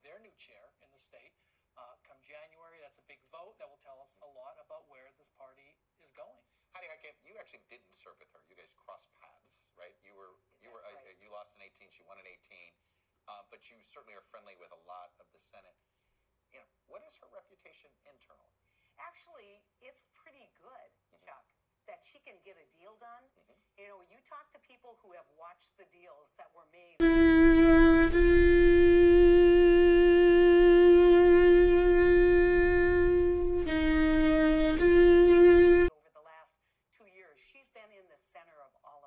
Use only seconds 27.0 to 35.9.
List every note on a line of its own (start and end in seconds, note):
27.00 28.11 E4
28.12 33.66 F4
33.66 34.77 D#4
34.79 35.88 F4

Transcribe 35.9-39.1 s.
over the last two years. She's been in the center of all